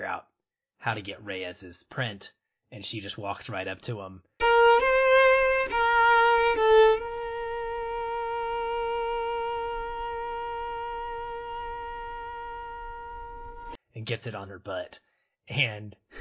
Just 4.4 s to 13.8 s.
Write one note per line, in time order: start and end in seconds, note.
4.40 4.80 A#4
4.80 5.67 C5
5.70 6.55 A#4
6.55 6.98 A4
6.98 13.72 A#4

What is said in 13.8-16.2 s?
and gets it on her butt. And,